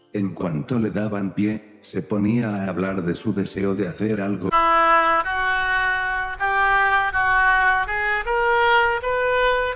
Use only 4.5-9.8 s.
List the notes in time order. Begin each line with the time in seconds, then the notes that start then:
4.51 E4
5.24 F#4
6.39 G4
7.12 F#4
7.86 G#4
8.25 A#4
9.02 B4